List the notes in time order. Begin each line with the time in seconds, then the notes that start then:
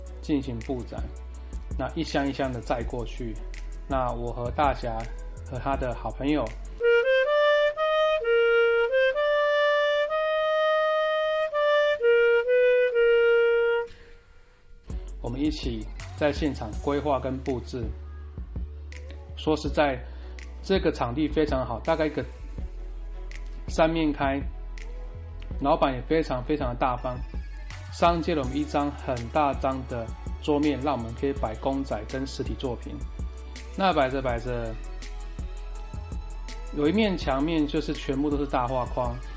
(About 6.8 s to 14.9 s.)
6.80 A#4
7.03 C5
7.25 D5
7.76 D#5
8.20 A#4
8.89 C5
9.14 D5
10.08 D#5
11.51 D5
11.99 A#4
12.45 B4
12.92 A#4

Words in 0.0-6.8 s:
进行布展。那一箱一箱的载过去。那我和大侠和他的好朋友，